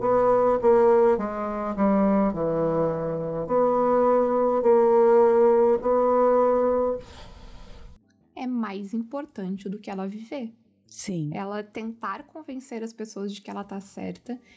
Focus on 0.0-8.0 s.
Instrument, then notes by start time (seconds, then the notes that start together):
bassoon
0.00 B3
0.61 A#3
1.17 G#3
1.76 G3
2.32 E3
3.47 B3
4.62 A#3
5.81 B3